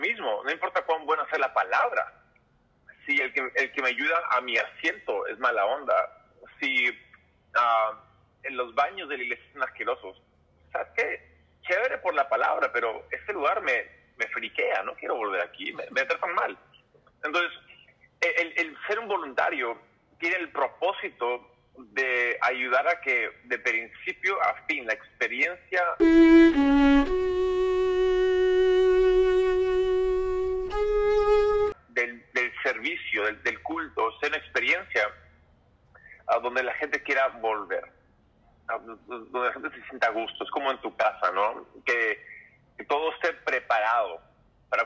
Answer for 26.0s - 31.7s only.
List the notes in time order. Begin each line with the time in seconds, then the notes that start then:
26.00 E4
26.54 C#4
27.06 F#4
30.71 G#4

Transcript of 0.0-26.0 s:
mismo, no importa cuán buena sea la palabra. Si el que, el que me ayuda a mi asiento es mala onda, si ah, en los baños de la iglesia son asquerosos, ¿sabes qué? Chévere por la palabra, pero este lugar me, me friquea, no quiero volver aquí, me, me tratan mal. Entonces, el, el ser un voluntario tiene el propósito de ayudar a que de principio a fin la experiencia